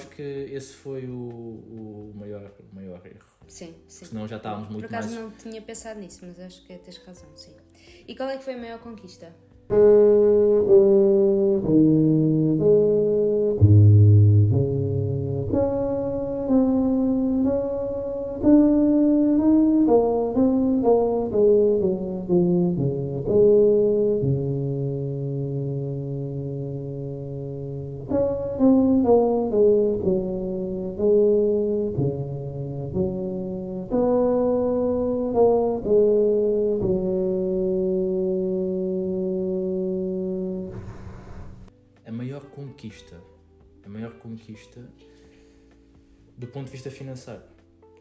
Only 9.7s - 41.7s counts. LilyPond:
\new Staff \with { instrumentName = "tuba" } { \time 4/4 \tempo 4 = 62 gis4 g4 dis4 gis4 | gis,4 cis4 cis'4 c'4 | cis'4 d'4 dis'8 ais8 c'8 ais8 | gis8 fis8 f8 cis8 gis4 cis4~ |
cis2. cis'8 c'8 | ais8 gis8 fis4 gis4 cis4 | fis4 b4. ais8 gis4 | fis1 | }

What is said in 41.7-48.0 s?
A maior conquista. A maior conquista do ponto de vista financeiro,